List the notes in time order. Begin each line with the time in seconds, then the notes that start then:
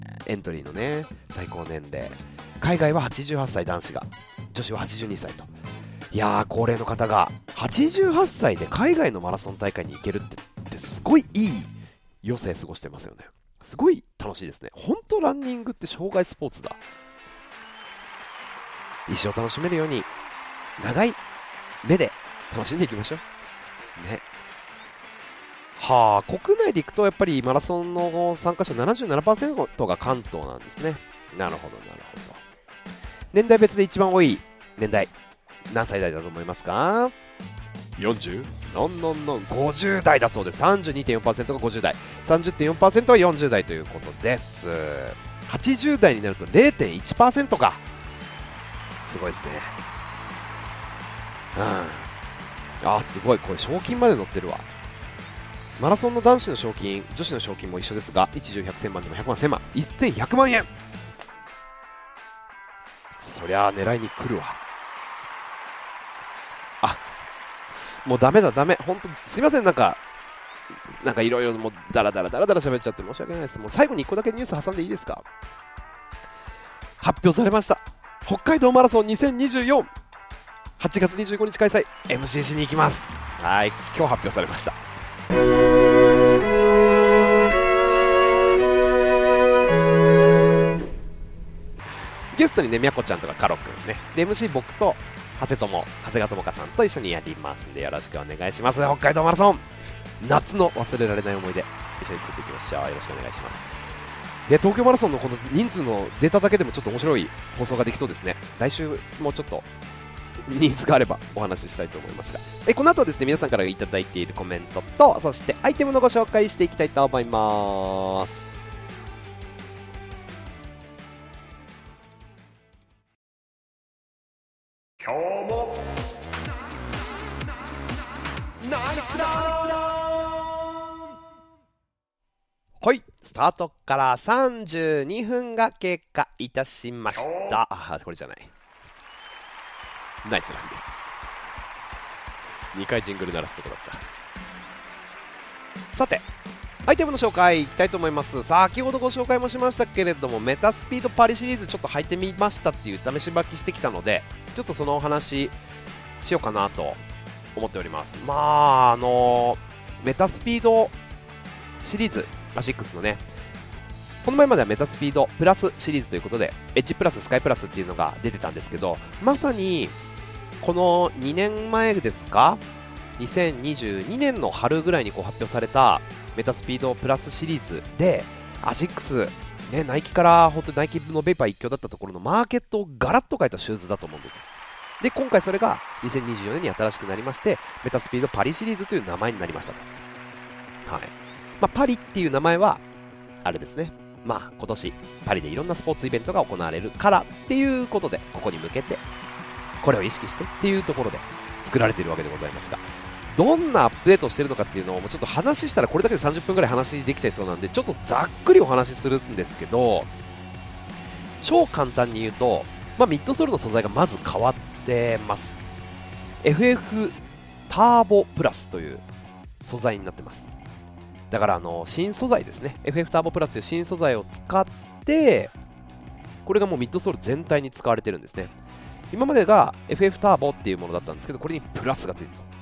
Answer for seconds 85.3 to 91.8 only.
85.30 B2 D#4 F#4 B4
86.38 G#3 G#4 E5
86.45 B4
87.50 A#3 F#4 C#5
88.59 B3 B4 D#5
89.67 E3 G#4 C#5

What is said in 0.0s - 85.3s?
エントリーのね最高年齢。海外は88歳男子が 女子は82歳と。いやー高齢の方が88歳で海外のマラソン大会に行けるってってすごいいい 余生過ごしてますよね。すごい楽しいですね。本当ランニングって障害スポーツだ。一生楽しめるように長い目で楽しんでいきましょう。ね。はあ、国内で行くとやっぱりマラソンの参加者77%が関東なんですね。なるほど、なるほど。年代別で一番多い年代、何歳代だと思いますか ?40? のんのんのん、50代だそうです。32.4%が50代、30.4%は40代ということです。80代になると0.1%か。すごいですね。うん、あすごい、これ賞金まで載ってるわ。マラソンの男子の賞金、女子の賞金も一緒ですが、1 10 100 1000万でも100万1000万、1100万円 そりゃ狙いに来るわ。あ、もうダメだダメ。本当すいません、なんか、なんかいろいろもうダラダラダラダラ喋っちゃって申し訳ないです。もう最後に1個だけニュース挟んでいいですか？発表されました。北海道マラソン2024 8月25日開催 MCC に行きます。はい。今日発表されました。